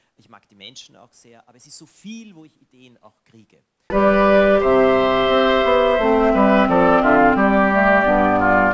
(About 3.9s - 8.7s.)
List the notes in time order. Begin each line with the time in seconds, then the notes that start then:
3.90 G3 G4 B4 D5
4.60 C3 C5 E5
5.28 C4
5.64 B3
5.98 A3 C4
6.33 G3 B4
6.68 F3 A4 D5
7.02 D3 F4 E5
7.16 F5
7.35 G3 G4 D5
7.72 A3
8.03 G2 B3
8.39 F4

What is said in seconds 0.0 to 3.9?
ich mag die Menschen auch sehr, aber es ist so viel, wo ich Ideen auch kriege.